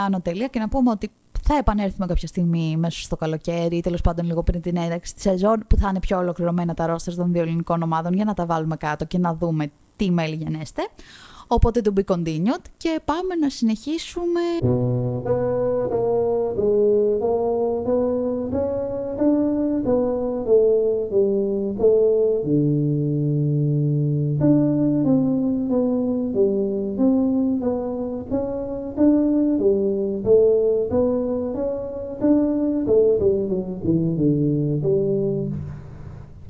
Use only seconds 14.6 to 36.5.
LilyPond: \new Staff \with { instrumentName = "tuba" } { \time 4/4 \tempo 4 = 92 b,4 b4 ais4 gis4 | ais4 b4 cis'4 d'4 | b4 a4 g4 a4 | d2. d'4 |
c'4 b4 g4 c'4 | b4 cis'4 d'4 g4 | a4 b4 cis'4 d'4 | a8 g8 fis8 e8 d4 g4 | }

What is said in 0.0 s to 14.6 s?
άνω τελεία και να πούμε ότι θα επανέλθουμε κάποια στιγμή μέσα στο καλοκαίρι ή τέλος πάντων λίγο πριν την έναρξη της σεζόν που θα είναι πιο ολοκληρωμένα τα ρόστερ των δύο ελληνικών ομάδων για να τα βάλουμε κάτω και να δούμε τι μέλη γενέστε. Οπότε to be continued και πάμε να συνεχίσουμε.